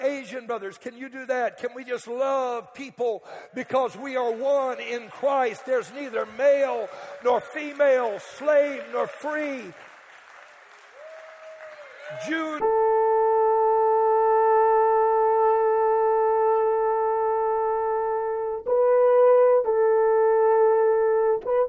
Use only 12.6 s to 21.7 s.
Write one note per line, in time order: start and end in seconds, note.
12.60 18.64 A4
18.66 19.64 B4
19.64 21.41 A4
21.45 21.68 B4